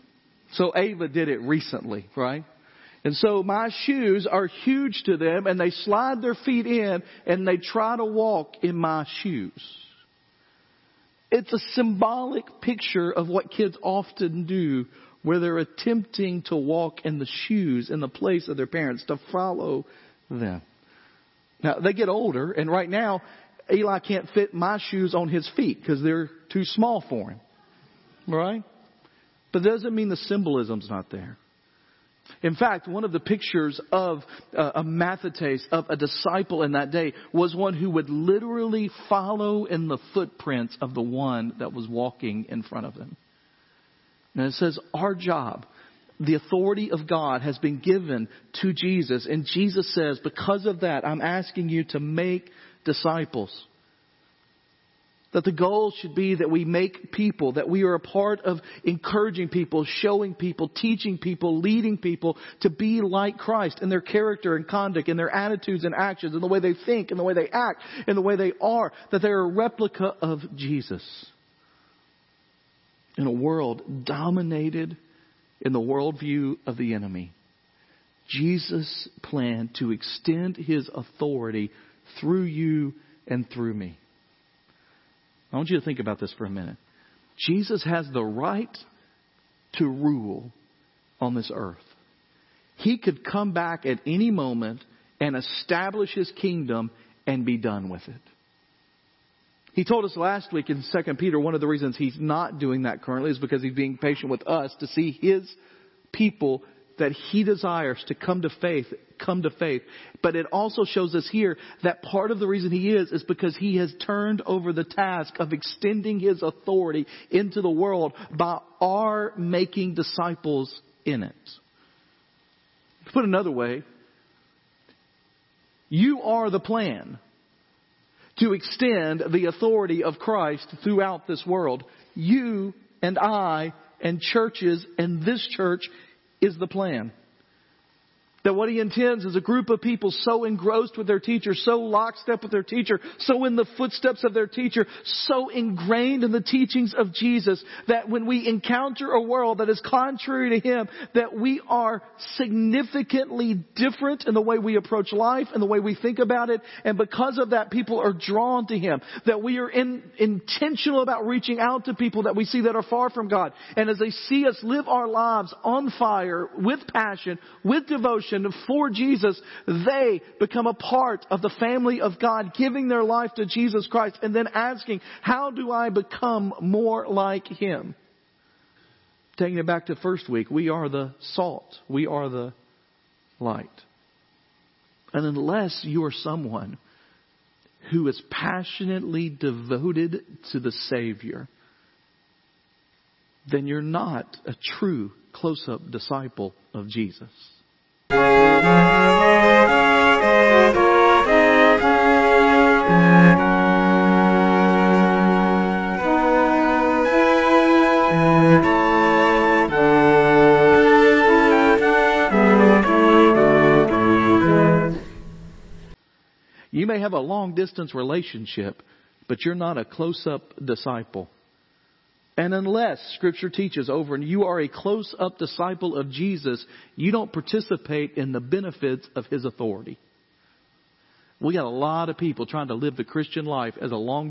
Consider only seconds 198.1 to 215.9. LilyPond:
<<
  \new Staff \with { instrumentName = "trumpet" } { \time 4/4 \tempo 4 = 114 f''2 dis''4 f''4 | dis''4 cis''4 dis''4 f''4~ | f''4 gis''4 fis''2~ | fis''1~ |
fis''4 gis''2. | a''2 fis''2~ | fis''16 a''4~ a''16 g''8 fis''4 e''8 d''8 | cis''4 d''4 cis''4 b'4 | }
  \new Staff \with { instrumentName = "violin" } { \time 4/4 gis'4 cis''4. c''8 cis''4 | c''4 ais'4 gis'2~ | gis'2 ais'2~ | ais'2. b'4~ |
b'1 | cis''2 a'2~ | a'2. gis'4 | e'4 fis'4 e'2 | }
  \new Staff \with { instrumentName = "saxophone" } { \time 4/4 cis'4 gis'2.~ | gis'8 fis'8 f'4 dis'4 cis'4~ | cis'1~ | cis'2. dis'4~ |
dis'4 e'2.~ | e'2 d'2~ | d'4 e'4 d'4 b4 | a2. gis4 | }
  \new Staff \with { instrumentName = "cello" } { \time 4/4 cis8 dis8 f8 fis8 gis4 cis'4 | gis4 ais4 c'4 cis'4~ | cis'4 f4 fis2~ | fis2. b4~ |
b4 e'2 e4 | a2 d2 | d'4 cis'4 d'4 g4 | a4 d4 a,4 e4 | }
>>